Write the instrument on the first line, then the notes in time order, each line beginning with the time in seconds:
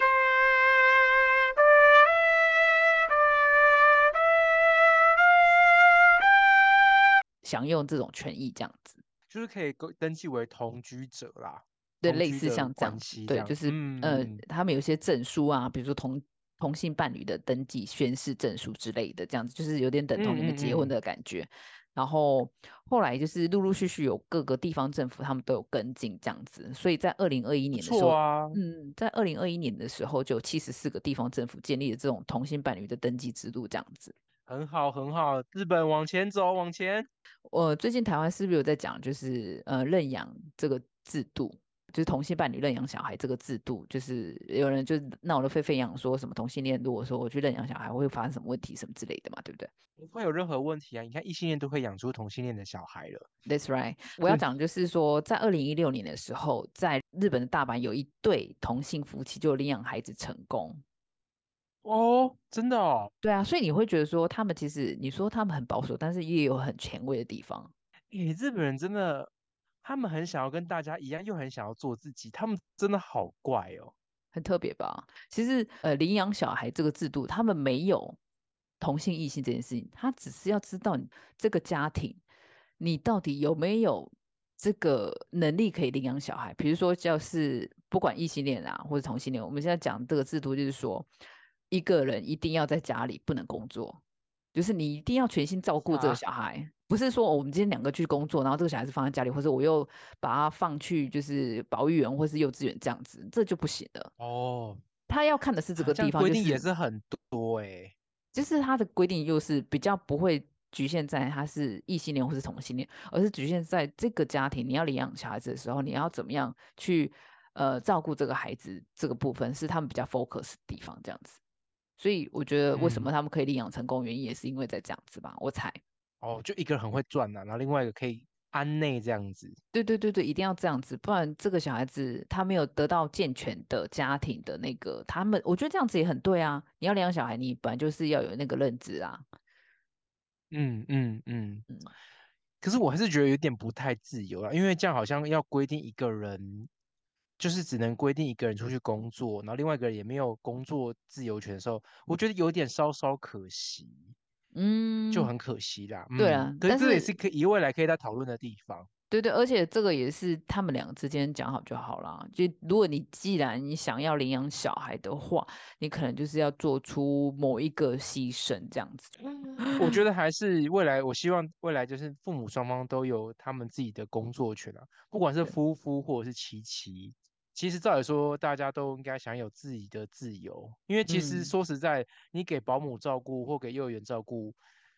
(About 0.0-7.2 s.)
trumpet
0.00 C5
1.57 D5
2.05 E5
3.09 D5
4.14 E5
5.16 F5
6.20 G5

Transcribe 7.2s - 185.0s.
享用这种权益，这样子，就是可以登记为同居者啦。对，类似像这样子，对，就是呃，他们有些证书啊，比如说同同性伴侣的登记宣誓证书之类的，这样子就是有点等同你们结婚的感觉。然后后来就是陆陆续续有各个地方政府，他们都有跟进这样子，所以在二零二一年的时候，嗯，在二零二一年的时候，就有七十四个地方政府建立了这种同性伴侣的登记制度，这样子很好很好。日本往前走，往前。我最近台湾是不是有在讲，就是呃认养这个制度？就是同性伴侣认养小孩这个制度，就是有人就闹得沸沸扬扬，说什么同性恋如果说我去认养小孩会发生什么问题什么之类的嘛，对不对？不会有任何问题啊！你看异性恋都会养出同性恋的小孩了。That's right。我要讲就是说，在二零一六年的时候，在日本的大阪有一对同性夫妻就领养孩子成功。哦，真的哦。对啊，所以你会觉得说他们其实你说他们很保守，但是也有很前卫的地方。诶，日本人真的。他们很想要跟大家一样，又很想要做自己。他们真的好怪哦，很特别吧？其实，呃，领养小孩这个制度，他们没有同性异性这件事情，他只是要知道你这个家庭，你到底有没有这个能力可以领养小孩。比如说，就是不管异性恋啊，或者同性恋，我们现在讲这个制度，就是说，一个人一定要在家里不能工作，就是你一定要全心照顾这个小孩。不是说我们今天两个去工作，然后这个小孩子放在家里，或者我又把他放去就是保育园或是幼稚园这样子，这就不行了。哦，他要看的是这个地方规定也是很多哎，就是他的规定又是比较不会局限在他是异性恋或是同性恋，而是局限在这个家庭你要领养小孩子的时候，你要怎么样去 呃照顾这个孩子这个部分是他们比较 focus 的地方，这样子。所以我觉得为什么他们可以领养成功，原因也是因为在这样子吧，我猜。哦，就一个很会赚呐，然后另外一个可以安内这样子。对对对对，一定要这样子，不然这个小孩子他没有得到健全的家庭的那个，他们我觉得这样子也很对啊。你要领养小孩，你本来就是要有那个认知啊。嗯嗯嗯嗯。可是我还是觉得有点不太自由啊，因为这样好像要规定一个人，就是只能规定一个人出去工作，然后另外一个人也没有工作自由权的时候，我觉得有点稍稍可惜。嗯，就很可惜啦。对啊，可是这也是可以未来可以再讨论的地方。对对，而且这个也是他们两个之间讲好就好啦。就如果你既然你想要领养小孩的话，你可能就是要做出某一个牺牲这样子。我觉 得还是未来，我希望未来就是父母双方都有他们自己的工作权啊，不管是夫妇或者是妻妻。其实照理说，大家都应该享有自己的自由，因为其实说实在，你给保姆照顾或给幼儿园照顾，